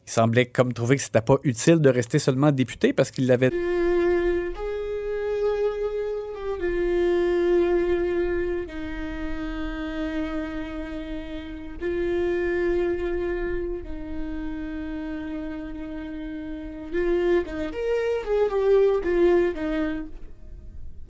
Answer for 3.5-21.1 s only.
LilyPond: \new Staff \with { instrumentName = "viola" } { \time 4/4 \tempo 4 = 116 f'2 gis'2~ | gis'4. g'8 f'2~ | f'2 dis'2~ | dis'1 |
f'1 | dis'1~ | dis'2 f'4 dis'8 ais'8~ | ais'8 gis'8 g'4 f'4 dis'4 | }